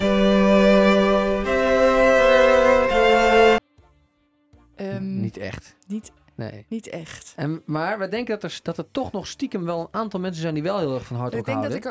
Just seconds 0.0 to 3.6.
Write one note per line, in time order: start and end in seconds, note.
0.00 1.44 G3
0.00 2.89 G4
0.00 1.44 B4
0.00 1.44 D5
1.44 2.16 C4
1.44 3.58 C5
1.44 2.89 E5
2.16 2.88 B3
2.89 3.58 A3
2.89 3.58 A4
2.89 3.58 F5